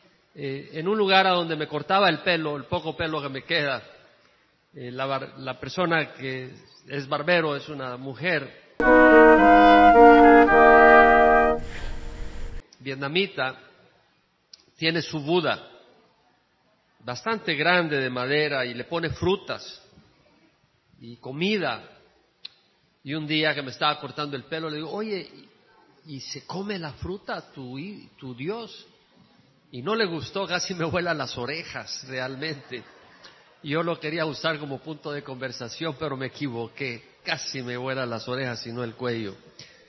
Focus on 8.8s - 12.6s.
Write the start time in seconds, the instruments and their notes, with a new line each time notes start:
8.80 bassoon B3, clarinet D#4, oboe F#4, flute D#5
9.10 bassoon A#3
9.36 bassoon G#3, oboe B4, flute F5
9.92 bassoon A#3, clarinet D4, oboe A#4
10.22 oboe G#4
10.45 bassoon D#3, clarinet A#3, oboe G4, flute D#5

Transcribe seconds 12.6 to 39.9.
vietnamita, tiene su Buda, bastante grande de madera y le pone frutas y comida. Y un día que me estaba cortando el pelo le digo, oye, ¿y se come la fruta tu, tu Dios? Y no le gustó, casi me vuela las orejas realmente. Yo lo quería usar como punto de conversación, pero me equivoqué. Casi me vuelan las orejas y no el cuello.